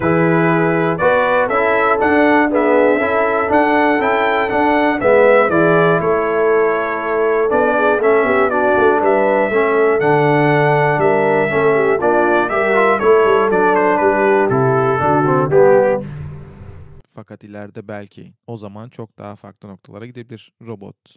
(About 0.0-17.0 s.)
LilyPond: <<
  \new Staff \with { instrumentName = "trumpet" } { \time 4/4 \tempo 4 = 120 b'2 d''4 e''4 | fis''4 e''2 fis''4 | g''4 fis''4 e''4 d''4 | cis''2. d''4 |
e''4 d''4 e''2 | fis''2 e''2 | d''4 e''4 cis''4 d''8 c''8 | b'4 a'2 g'4 | }
  \new Staff \with { instrumentName = "horn" } { \time 4/4 gis'2 b'4 a'4~ | a'4 gis'4 a'2~ | a'2 b'4 gis'4 | a'2.~ a'8 gis'8 |
a'8 g'8 fis'4 b'4 a'4~ | a'2 ais'4 a'8 g'8 | f'4 ais'4 a'2 | g'2 fis'4 g'4 | }
  \new Staff \with { instrumentName = "trombone" } { \time 4/4 e'2 fis'4 e'4 | d'4 b4 e'4 d'4 | e'4 d'4 b4 e'4~ | e'2. d'4 |
cis'4 d'2 cis'4 | d'2. cis'4 | d'4 g'8 f'8 e'4 d'4~ | d'4 e'4 d'8 c'8 b4 | }
  \new Staff \with { instrumentName = "tuba" } { \time 4/4 e2 b4 cis'4 | d'2 cis'4 d'4 | cis'4 d'4 gis4 e4 | a2. b4 |
a8 b4 a8 g4 a4 | d2 g4 a4 | ais4 g4 a8 g8 fis4 | g4 c4 d4 g4 | }
>>